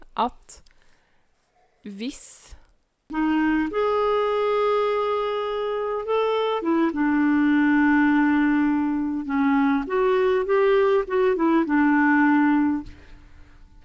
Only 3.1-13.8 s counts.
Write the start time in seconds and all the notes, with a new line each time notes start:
3.10 D#4
3.70 G#4
6.05 A4
6.62 E4
6.93 D4
9.25 C#4
9.86 F#4
10.45 G4
11.07 F#4
11.35 E4
11.65 D4